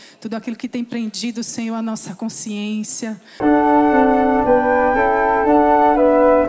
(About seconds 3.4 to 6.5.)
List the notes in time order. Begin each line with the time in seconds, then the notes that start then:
3.40 D4 A4 F#5
3.91 C4
4.44 B3 B4 G5
4.94 C#4 E4 A4
5.44 D4 F#5
5.95 B3 B4 E5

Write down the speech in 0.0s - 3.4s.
tudo aquilo que tem prendido, Senhor, a nossa consciência,